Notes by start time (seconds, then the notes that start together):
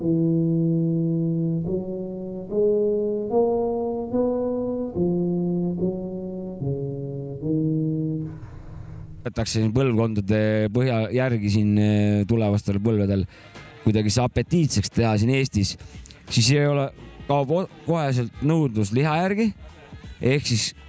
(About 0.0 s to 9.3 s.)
0.00 E3
1.66 F#3
2.50 G#3
3.30 A#3
4.11 B3
4.95 F3
5.79 F#3
6.60 C#3
7.41 D#3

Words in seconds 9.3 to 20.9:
siin põlvkondade põhja järgi siin eh, tulevastel põlvedel kuidagi see apetiitseks teha siin Eestis, siis ei ole, kaob koheselt nõudlus liha järgi ehk siis